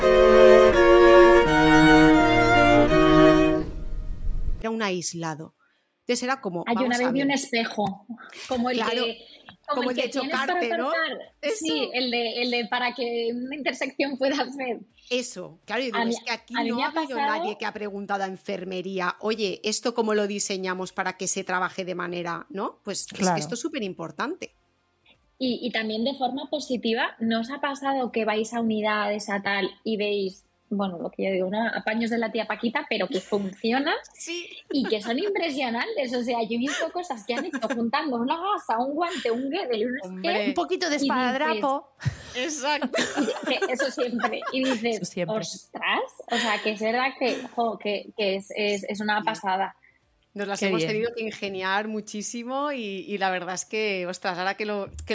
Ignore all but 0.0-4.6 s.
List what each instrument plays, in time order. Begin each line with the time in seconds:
0.00 cello A3, viola F#4, violin C5 D#5
0.73 cello A#3, viola F4, violin A#4 C#5
1.44 cello D#3, viola D#4, violin F#5
2.13 cello A#2, violin F5
2.54 viola D4
2.68 violin G#4
2.88 cello D#3, viola D#4, violin F#4 D#5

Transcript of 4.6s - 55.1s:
era un aislado. Entonces era como... Hay vamos una a vez vi un espejo, como el Claro, de, como el de que tienes para chocarte, ¿no? Sí, el de, el de para que una intersección puedas ver. Eso, claro, y digo, A es que aquí no ha ha habido pasado- nadie que ha preguntado a enfermería, oye, ¿esto cómo lo diseñamos para que se trabaje de manera, ¿no? Pues es Claro. que esto es súper importante. Y, y también de forma positiva, ¿no os ha pasado que vais a unidades a tal y veis, bueno, lo que yo digo, ¿no? apaños de la tía Paquita, pero que funciona Sí. y que son impresionantes? O sea, yo he visto cosas que han hecho juntando una gasa, un guante, un guedel un Un poquito de espadadrapo. Exacto. eso siempre. Y dices, siempre. ostras, o sea, que es verdad que, jo, que, que es, es, es una pasada. Nos las Qué hemos bien. tenido que ingeniar muchísimo y, y la verdad es que, ostras, ahora que lo, que